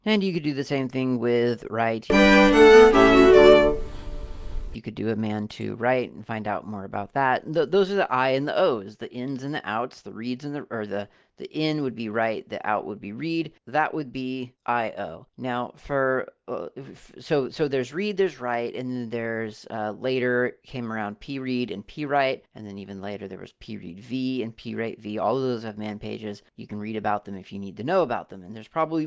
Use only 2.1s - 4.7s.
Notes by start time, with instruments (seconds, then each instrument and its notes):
2.10 bassoon G3, viola D4 B4, violin G5
2.51 bassoon A3, viola A4, violin F#5
2.72 viola B3
2.90 bassoon A2, viola C#4 G4, violin E5
3.11 viola F#4
3.28 viola A3, violin D5
3.34 bassoon D3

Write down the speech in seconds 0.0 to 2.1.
And you could do the same thing with write.